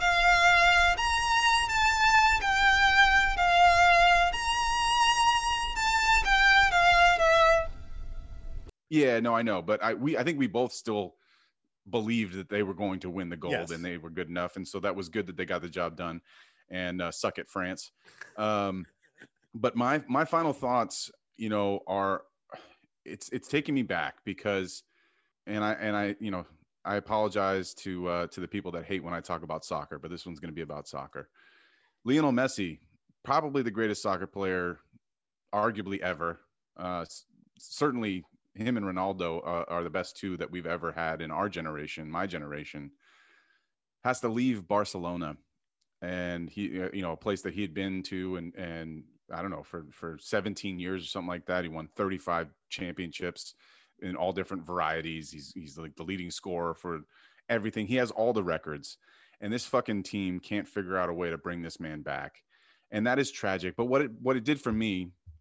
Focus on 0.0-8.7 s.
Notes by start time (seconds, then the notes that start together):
0.00 F5
0.97 A#5
1.68 A5
2.41 G5
3.36 F5
4.32 A#5
5.75 A5
6.24 G5
6.71 F5
7.18 E5